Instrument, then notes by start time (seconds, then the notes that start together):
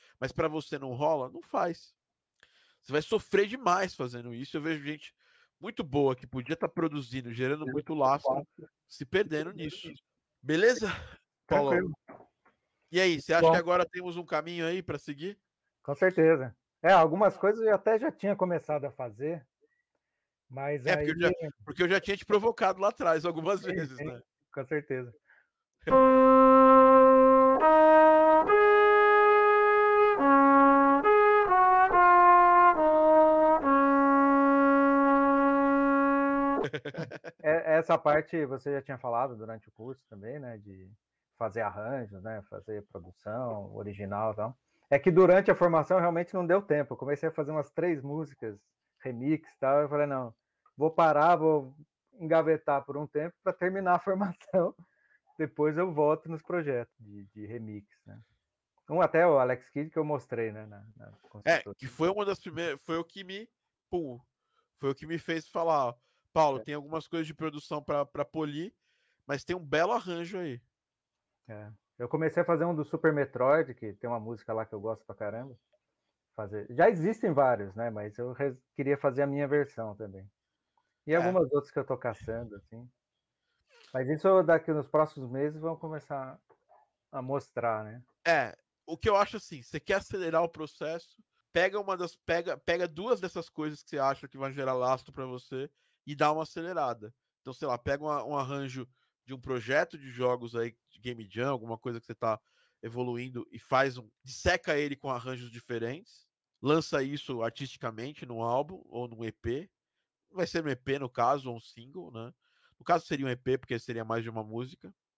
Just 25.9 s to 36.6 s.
trombone
25.90 C4
27.60 D#4
28.48 G#4
30.18 C#4
31.03 G#4
31.48 F#4
31.92 F4
32.75 D#4
33.61 C#4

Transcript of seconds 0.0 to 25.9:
mas para você não rola, não faz. Você vai sofrer demais fazendo isso. Eu vejo gente muito boa que podia estar tá produzindo, gerando muito lastro, se perdendo nisso. Beleza, Paulo? E aí, você acha Bom. que agora temos um caminho aí para seguir? Com certeza. É, algumas coisas eu até já tinha começado a fazer, mas é aí... porque, eu já, porque eu já tinha te provocado lá atrás algumas sim, vezes, sim, né? Com certeza.